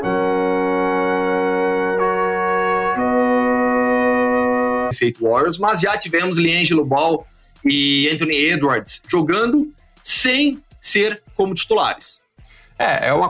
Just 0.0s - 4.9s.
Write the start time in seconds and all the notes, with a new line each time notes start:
0.00 F#3 C#4 A#4 F#5
1.99 F#4 C#5
2.95 B3 B4 D#5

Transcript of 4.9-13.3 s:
State Warriors, mas já tivemos Liangelo Ball e Anthony Edwards jogando sem ser como titulares. É, é uma